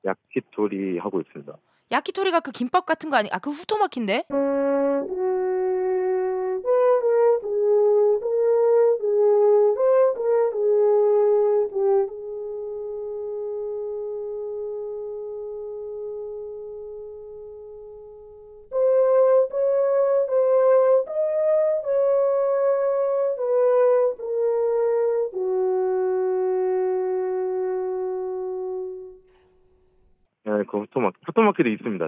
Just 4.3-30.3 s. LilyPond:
\new Staff \with { instrumentName = "horn" } { \time 4/4 \tempo 4 = 77 cis'4 fis'2 b'8 ais'8 | gis'4 ais'4 gis'4 c''8 ais'8 | gis'4. g'8 gis'2~ | gis'1~ |
gis'2~ gis'8 c''4 cis''8~ | cis''8 c''4 dis''4 cis''4.~ | cis''8 b'4 ais'4. fis'4~ | fis'1 | }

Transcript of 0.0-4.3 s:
야키토리 하고 있습니다. 야키토리가 그 김밥 같은 거 아니? 아그 후토마키인데?